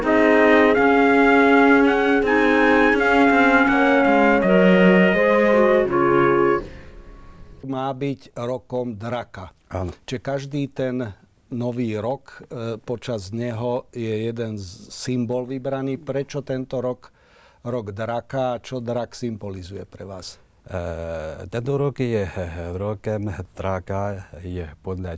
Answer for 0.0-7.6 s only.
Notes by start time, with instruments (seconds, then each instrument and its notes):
0.00 cello C4, clarinet D#4, horn G#4, trumpet D#5
0.74 clarinet C#4, cello C#4, trumpet F5
1.86 trumpet F#5
2.22 cello C4, clarinet D#4, trumpet G#5
2.93 cello C#4
2.99 clarinet C#4, trumpet F5
3.30 cello C4
3.67 cello A#3, horn C#5, trumpet F#5
4.04 cello G#3, trumpet F5
4.41 cello F#3, clarinet A#4, trumpet D#5
5.13 cello G#3, clarinet G#4, horn C5
5.52 clarinet F#4
5.85 cello C#3, clarinet F4, horn G#4, trumpet C#5